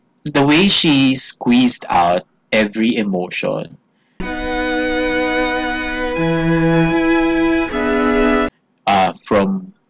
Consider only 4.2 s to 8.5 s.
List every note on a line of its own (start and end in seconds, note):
4.20 6.15 B3
4.20 6.15 D#4
4.20 7.69 B4
4.20 6.14 F#5
6.14 6.91 E3
6.14 7.70 E4
6.14 7.70 G#5
6.91 7.69 E4
7.69 8.49 B3
7.69 8.49 D4
7.69 8.47 G#4
7.69 8.49 E5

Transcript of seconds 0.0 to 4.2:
the way she squeezed out every emotion